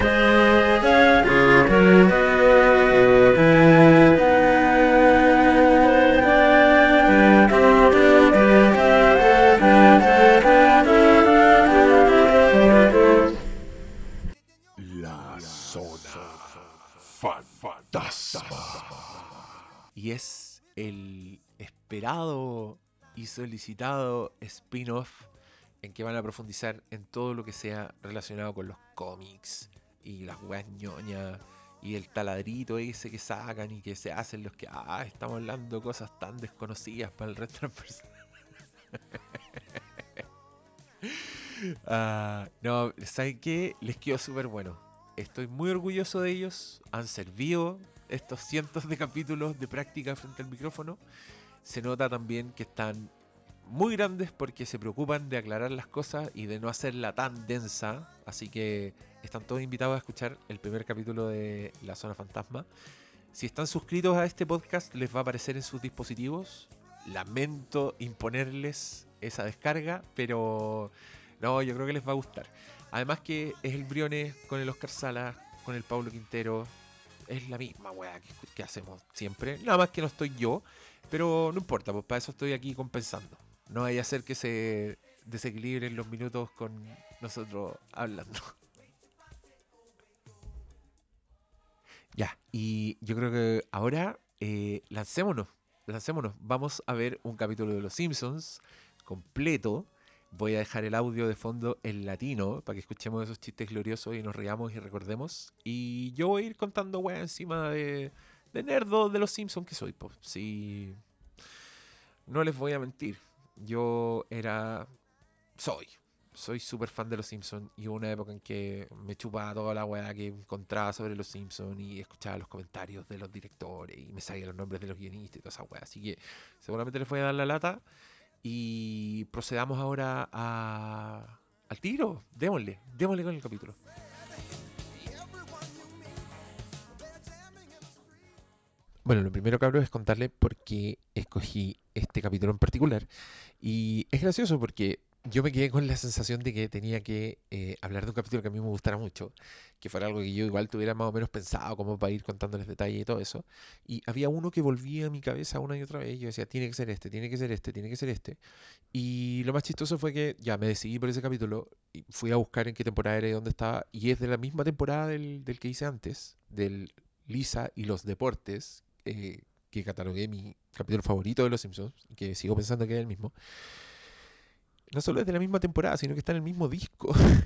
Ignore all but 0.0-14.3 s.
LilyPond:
<<
  \new Staff \with { instrumentName = "flute" } { \time 4/4 \tempo 4 = 144 dis''2 f''4 cis''4~ | cis''4 dis''2. | gis''2 fis''2~ | fis''2~ fis''8. g''4~ g''16~ |
g''2 e''4 d''4~ | d''4 e''4 fis''4 g''4 | fis''4 g''4 e''4 f''4 | g''8 f''8 e''4 d''4 c''4 | }
  \new Staff \with { instrumentName = "clarinet" } { \time 4/4 c''2 cis''4 gis'4 | ais'4 b'2.~ | b'1~ | b'2 c''4 d''4~ |
d''4 b'4 g'2 | b'4 c''2 b'4 | c''4 b'4 a'2 | g'4. c''4 b'8 a'4 | }
  \new Staff \with { instrumentName = "cello" } { \time 4/4 gis'2. f'4 | fis'1 | e'2 dis'2~ | dis'2. d'4~ |
d'2 c'4 d'4 | g'2 a'4 d'4 | a'4 d'4 e'4 d'4~ | d'4 e'8 g'4 f'8 e'4 | }
  \new Staff \with { instrumentName = "cello" } { \time 4/4 gis2 cis'4 cis4 | fis4 b2 b,4 | e2 b2~ | b1~ |
b4 g4 c'4 b4 | g4 c'4 a4 g4 | a4 b4 cis'4 d'4 | b4 c'4 g4 a4 | }
>>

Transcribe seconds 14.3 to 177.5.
La Zona Fantasma. Y es el esperado y solicitado spin-off en que van a profundizar en todo lo que sea relacionado con los cómics y las weas ñoñas y el taladrito ese que sacan y que se hacen los que, ah, estamos hablando cosas tan desconocidas para el resto de las personas. Ah, no, ¿saben qué? Les quedó súper bueno. Estoy muy orgulloso de ellos. Han servido estos cientos de capítulos de práctica frente al micrófono. Se nota también que están muy grandes porque se preocupan de aclarar las cosas y de no hacerla tan densa. Así que están todos invitados a escuchar el primer capítulo de La Zona Fantasma. Si están suscritos a este podcast, les va a aparecer en sus dispositivos. Lamento imponerles esa descarga, pero no, yo creo que les va a gustar. Además que es el Briones con el Oscar Sala, con el Pablo Quintero. Es la misma weá que, hacemos siempre. Nada más que no estoy yo, pero no importa, pues para eso estoy aquí compensando. No vaya a ser que se desequilibren los minutos con nosotros hablando. Ya, y yo creo que ahora eh, lancémonos, lancémonos. Vamos a ver un capítulo de Los Simpsons completo. Voy a dejar el audio de fondo en latino para que escuchemos esos chistes gloriosos y nos riamos y recordemos. Y yo voy a ir contando weá encima de, de nerdo de Los Simpsons que soy. Pues, sí, no les voy a mentir yo era. Soy. Soy súper fan de los Simpsons. Y hubo una época en que me chupaba toda la weá que encontraba sobre los Simpsons y escuchaba los comentarios de los directores y me sabía los nombres de los guionistas y toda esa weá. Así que seguramente les voy a dar la lata. Y procedamos ahora a. al tiro. Démosle. Démosle con el capítulo. Bueno, lo primero, cabrón, es contarle por qué escogí este capítulo en particular. Y es gracioso porque yo me quedé con la sensación de que tenía que eh, hablar de un capítulo que a mí me gustara mucho, que fuera algo que yo igual tuviera más o menos pensado, como para ir contándoles detalles y todo eso. Y había uno que volvía a mi cabeza una y otra vez. Yo decía, tiene que ser este, tiene que ser este, tiene que ser este. Y lo más chistoso fue que ya me decidí por ese capítulo y fui a buscar en qué temporada era y dónde estaba. Y es de la misma temporada del, del que hice antes, del Lisa y los deportes, eh, que catalogué mi capítulo favorito de Los Simpsons, que sigo pensando que es el mismo, no solo es de la misma temporada, sino que está en el mismo disco.